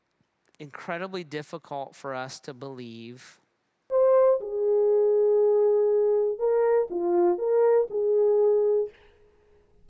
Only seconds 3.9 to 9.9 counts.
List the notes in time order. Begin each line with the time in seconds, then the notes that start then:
3.90 C5
4.40 G#4
6.38 A#4
6.90 F4
7.38 A#4
7.90 G#4